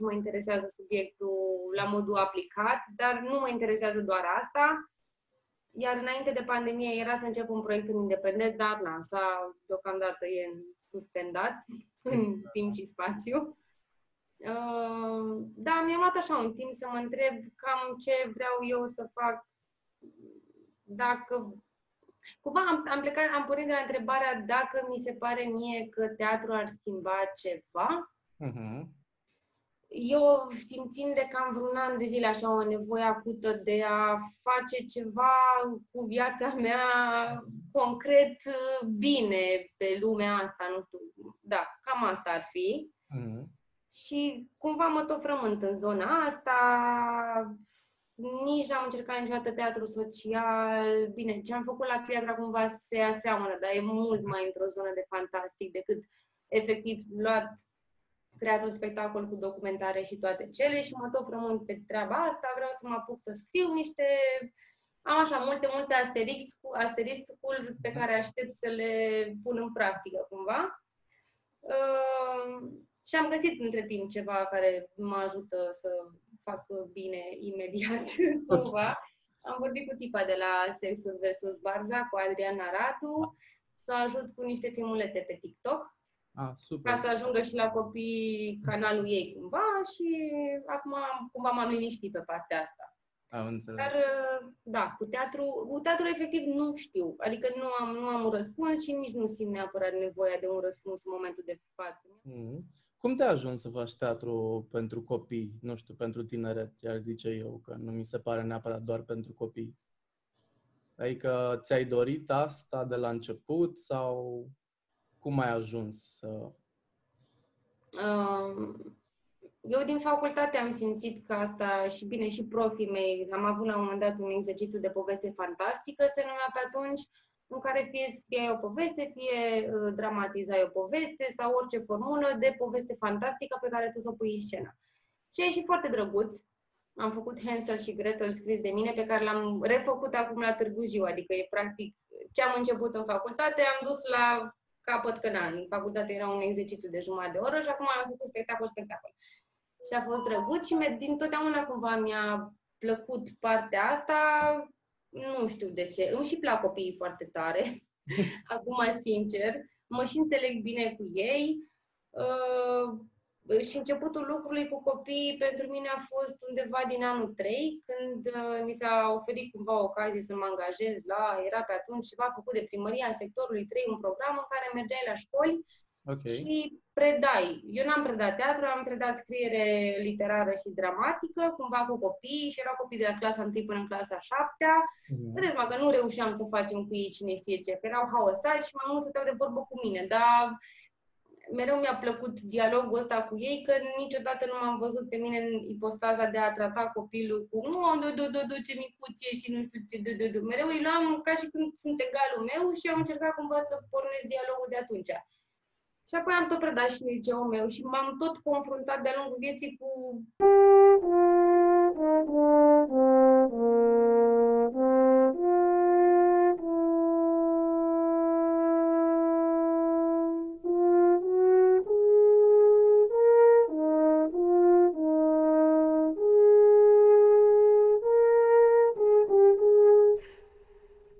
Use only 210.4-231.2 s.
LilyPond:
\new Staff \with { instrumentName = "horn" } { \time 4/4 \tempo 4 = 97 g'4 f'4. dis'8 d'4 | c'4 ais2 c'4 | f'2 e'2~ | e'1~ |
e'8 f'4 fis'4 gis'4.~ | gis'8 ais'4 dis'4 f'4 dis'8~ | dis'4. gis'2~ gis'8~ | gis'8 ais'4. gis'8 g'8 gis'4 | }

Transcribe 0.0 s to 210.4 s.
mă interesează subiectul la modul aplicat, dar nu mă interesează doar asta. Iar înainte de pandemie era să încep un proiect în independent, dar lansa deocamdată e suspendat în timp și spațiu. Uh, da, mi-am luat așa un timp să mă întreb cam ce vreau eu să fac dacă Cumva am, am plecat, am pornit de la întrebarea dacă mi se pare mie că teatrul ar schimba ceva. Mhm. Eu simțind de cam vreun an de zile așa o nevoie acută de a face ceva cu viața mea concret bine pe lumea asta, nu știu, da, cam asta ar fi. Mhm. Și cumva mă tot frământ în zona asta, nici n-am încercat niciodată teatru social. Bine, ce am făcut la Piatra cumva se aseamănă, dar e mult mai într-o zonă de fantastic decât efectiv luat, creat un spectacol cu documentare și toate cele și mă tot frământ pe treaba asta, vreau să mă apuc să scriu niște am așa multe, multe asterix, asteriscuri pe care aștept să le pun în practică cumva. Uh, și am găsit între timp ceva care mă ajută să fac bine imediat, cumva. Am vorbit cu tipa de la Sexul vs. Barza, cu Adriana Radu, să o ajut cu niște filmulețe pe TikTok, Ah, super. ca să ajungă și la copii canalul ei cumva și acum cumva m-am liniștit pe partea asta. Am înțeles. Dar, da, cu teatru, cu teatru efectiv nu știu. Adică nu am, nu am un răspuns și nici nu simt neapărat nevoia de un răspuns în momentul de față. Mhm. Cum te-a ajuns să faci teatru pentru copii? Nu știu, pentru tineret, iar zice eu, că nu mi se pare neapărat doar pentru copii. Adică ți-ai dorit asta de la început sau cum ai ajuns să... Um, Eu din facultate am simțit că asta și bine și profii mei, am avut la un moment dat un exercițiu de poveste fantastică, se numea pe atunci, în care fie scriai o poveste, fie uh, dramatizai o poveste sau orice formulă de poveste fantastică pe care tu să o pui în scenă. Și a ieșit foarte drăguț. Am făcut Hansel și Gretel scris de mine, pe care l-am refăcut acum la Târgu Jiu, adică e practic ce am început în facultate, am dus la capăt că na, în facultate era un exercițiu de jumătate de oră și acum am făcut spectacol, spectacol. Și a fost drăguț și me- din totdeauna cumva mi-a plăcut partea asta, nu știu de ce. Îmi și plac copiii foarte tare, acum sincer, mă și înțeleg bine cu ei. Uh, și începutul lucrului cu copiii pentru mine a fost undeva din anul 3, când uh, mi s-a oferit cumva ocazie să mă angajez la, era pe atunci ceva făcut de primăria sectorului 3, un program în care mergeai la școli Ok. și predai. Eu n-am predat teatru, am predat scriere literară și dramatică, cumva cu copii și erau copii de la clasa 1 până în clasa 7 Mhm. Vedeți-mă că nu reușeam să facem cu ei cine știe ce, că erau haosați și mai mult stăteau de vorbă cu mine, dar mereu mi-a plăcut dialogul ăsta cu ei, că niciodată nu m-am văzut pe mine în ipostaza de a trata copilul cu oh, du, du, du, du, ce micuț e și nu știu ce, du, du, du. Mereu îi luam ca și când sunt egalul meu și am încercat cumva să pornesc dialogul de atunci. Și apoi am tot predat și în liceul meu și m-am tot confruntat de-a lungul vieții cu